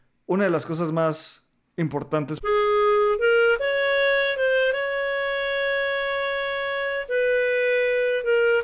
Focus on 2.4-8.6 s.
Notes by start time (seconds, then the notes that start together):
2.43 G#4
3.18 A#4
3.59 C#5
4.37 C5
4.72 C#5
7.08 B4
8.24 A#4